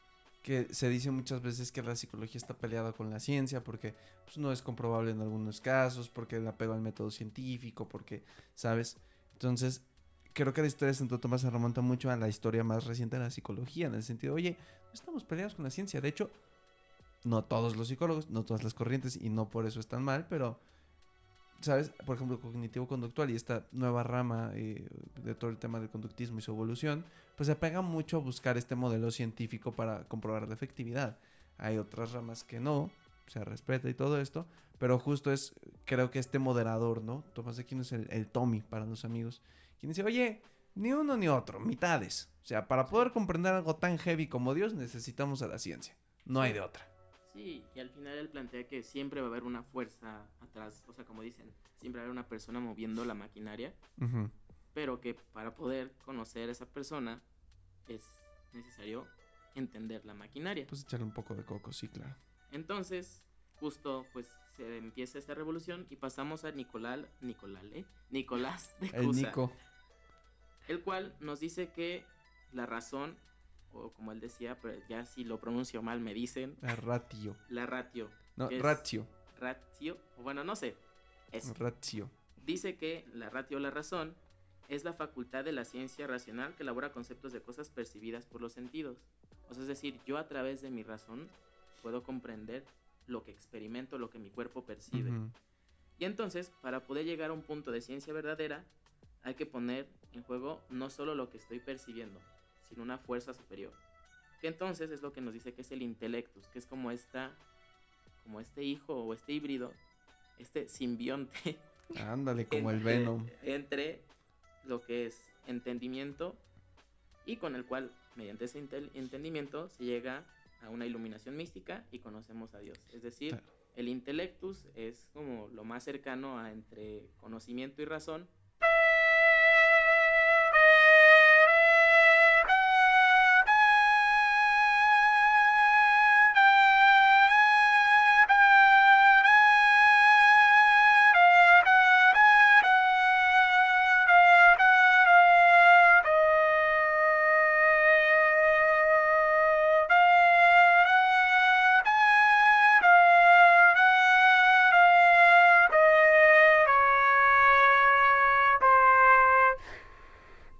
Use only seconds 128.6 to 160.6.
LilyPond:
\new Staff \with { instrumentName = "trumpet" } { \time 4/4 \tempo 4 = 62 e''2 dis''4 e''4 | fis''4 gis''2. | g''4 gis''4 g''4 gis''4~ | gis''4 f''8 fis''8 gis''8 fis''4. |
f''8 fis''8 f''4 dis''2~ | dis''2 f''4 fis''4 | gis''4 f''4 fis''4 f''4 | dis''4 cis''2 c''4 | }